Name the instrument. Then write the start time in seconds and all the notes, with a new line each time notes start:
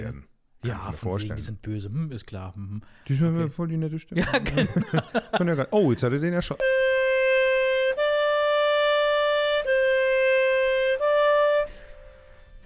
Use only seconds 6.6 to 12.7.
clarinet
6.60 C5
7.96 D5
9.65 C5
10.99 D5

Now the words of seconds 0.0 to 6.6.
werden. Kann Ja, ich mir von wegen, vorstellen. die sind böse. Hm, ist klar. Hm. Die sind ja voll die nette Stimme. Ja, genau. Oh, jetzt hat er den ja schon.